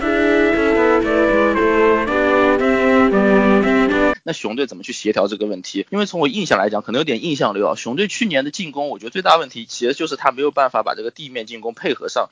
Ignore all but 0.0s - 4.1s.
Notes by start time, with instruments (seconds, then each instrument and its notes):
0.00 cello D4, viola E4, horn G#4, trumpet E5
0.54 cello C#4, horn A4
0.75 cello B3
1.03 cello A3, horn B4, trumpet D5
1.30 cello G#3
1.54 cello A3, horn A4, trumpet C5
2.06 cello B3, viola D4, horn G4, trumpet D5
2.59 viola C4, cello C4, trumpet E5
3.11 cello G3, viola B3, trumpet D5
3.62 viola C4, cello C4, trumpet E5
3.87 cello B3, viola D4, trumpet D5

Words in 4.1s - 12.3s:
那熊队怎么去协调这个问题？因为从我印象来讲，可能有点印象流啊。熊队去年的进攻，我觉得最大问题其实就是他没有办法把这个地面进攻配合上。